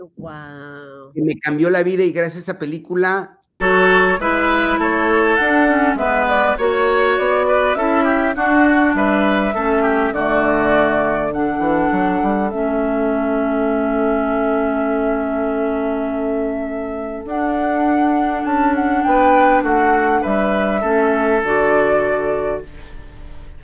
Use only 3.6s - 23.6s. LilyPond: <<
  \new Staff \with { instrumentName = "flute" } { \time 4/4 \tempo 4 = 101 cis''4 e''4 cis''4 fis''4 | e''8 d''8 cis''4 d''4 e''4 | fis''4 e''2 d''4~ | d''4 fis''2 e''4~ |
e''1~ | e''2. fis''4~ | fis''4 a''8 fis''8 g''4 fis''4 | e''2 d''2 | }
  \new Staff \with { instrumentName = "oboe" } { \time 4/4 a'4 b'4 a'2 | b'4 cis''4. b'8 a'8 g'8 | fis'4 b'4 a'8 g'8 fis'4~ | fis'4 a'2.~ |
a'1~ | a'1~ | a'2 b'4 fis'4 | b'4 a'2. | }
  \new Staff \with { instrumentName = "clarinet" } { \time 4/4 fis'4 e'2 d'8 cis'8 | b4 fis'2 e'4 | d'2 cis'4 a4~ | a4 d'2 cis'4~ |
cis'1~ | cis'2. d'4~ | d'1~ | d'4 cis'4 fis'2 | }
  \new Staff \with { instrumentName = "bassoon" } { \time 4/4 fis4 gis4 a4 d'4 | gis4 ais4 b4 cis'4 | d'4 g4 a4 d4~ | d4. e8 fis8 g8 a4~ |
a1~ | a2. d'4~ | d'4 cis'4 b4 a4 | g4 a4 d2 | }
>>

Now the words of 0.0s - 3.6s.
Wow. Y me cambió la vida y gracias a esa película